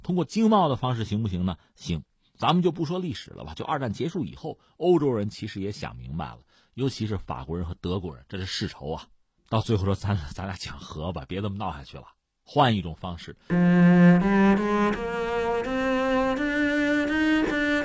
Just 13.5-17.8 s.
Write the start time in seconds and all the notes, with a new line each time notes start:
13.50 F3
14.21 G3
14.57 G#3
14.94 A#3
15.65 C4
16.37 D4
17.08 D#4
17.50 D4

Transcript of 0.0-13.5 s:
通过经贸的方式行不行呢？行，咱们就不说历史了吧。就二战结束以后，欧洲人其实也想明白了，尤其是法国人和德国人，这是世仇啊。到最后说咱咱俩讲和吧，别这么闹下去了，换一种方式。